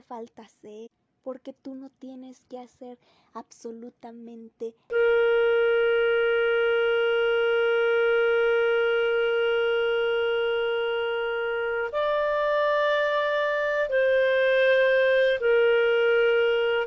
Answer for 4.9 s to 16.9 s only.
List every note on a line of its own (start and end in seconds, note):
4.90 11.90 A#4
11.91 13.89 D5
13.89 15.39 C5
15.40 16.86 A#4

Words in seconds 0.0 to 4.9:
falta hacer porque tú no tienes que hacer absolutamente